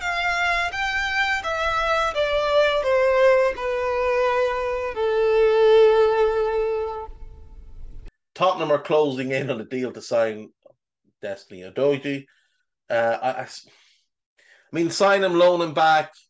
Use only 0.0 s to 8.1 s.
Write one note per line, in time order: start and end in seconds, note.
0.00 0.71 F5
0.72 1.42 G5
1.43 2.14 E5
2.14 2.83 D5
2.83 3.53 C5
3.56 4.94 B4
4.94 7.06 A4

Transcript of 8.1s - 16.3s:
Tottenham are closing in on a deal to sign Destiny Udogie. Uh, I, I, I, mean, sign him, loan him back,